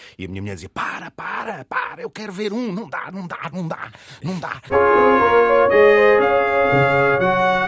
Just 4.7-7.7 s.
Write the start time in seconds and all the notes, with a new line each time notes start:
4.70 C#4 F4 G#4 C#5
4.97 C4
5.19 A#3 A#4
5.46 C#5
5.69 G#3 G#4 D#5
5.96 C5
6.18 C#4 C#5 F5
6.72 C#3
7.19 F#3 F#4 F#5